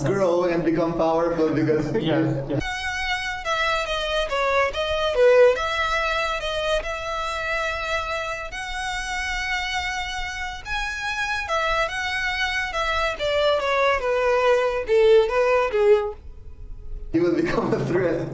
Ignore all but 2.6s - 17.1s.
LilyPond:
\new Staff \with { instrumentName = "violin" } { \time 4/4 \tempo 4 = 142 fis''2 e''4 dis''4 | cis''4 dis''4 b'4 e''4~ | e''4 dis''4 e''2~ | e''2 fis''2~ |
fis''2. gis''4~ | gis''4 e''4 fis''2 | e''4 d''4 cis''4 b'4~ | b'4 a'4 b'4 gis'4 | }